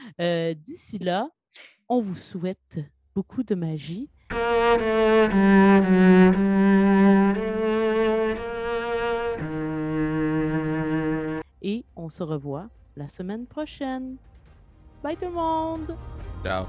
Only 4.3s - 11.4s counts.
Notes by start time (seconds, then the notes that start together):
4.31 A#3
4.79 A3
5.31 G3
5.82 F#3
6.33 G3
7.34 A3
8.36 A#3
9.40 D#3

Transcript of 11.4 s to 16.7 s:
et on se revoit la semaine prochaine. Bye tout le monde. Ciao.